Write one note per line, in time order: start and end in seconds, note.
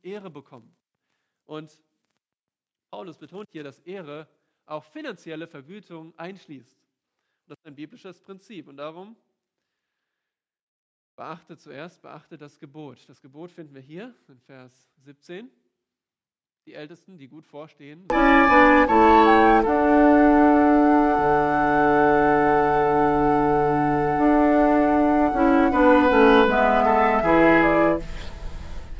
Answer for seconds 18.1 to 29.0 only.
18.10 18.48 C#4
18.10 18.48 E4
18.10 18.87 D5
18.10 18.86 G#5
18.48 18.86 B3
18.48 18.87 D4
18.87 19.65 A3
18.87 19.64 E4
18.87 19.62 C#5
18.87 19.25 A5
19.25 19.63 G5
19.62 25.33 D4
19.62 21.18 D4
19.62 25.69 A4
19.62 26.48 F#5
21.18 24.17 D3
24.17 25.31 D4
25.32 25.70 C#4
25.32 25.71 E4
25.71 26.10 B3
25.71 26.08 D4
25.71 26.84 B4
26.08 26.46 A3
26.08 26.46 C#4
26.46 27.22 G#3
26.46 27.23 B3
26.46 27.61 E5
26.84 27.22 A4
27.22 27.97 E3
27.22 27.99 E4
27.22 27.98 G#4
27.61 27.99 D5